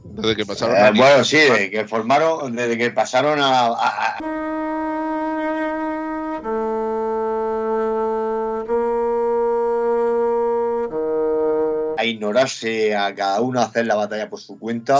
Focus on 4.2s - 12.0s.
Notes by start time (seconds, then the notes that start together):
4.20 D#4
6.42 A3
8.66 A#3
10.89 D#3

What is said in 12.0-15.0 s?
a ignorarse, a cada uno a hacer la batalla por su cuenta.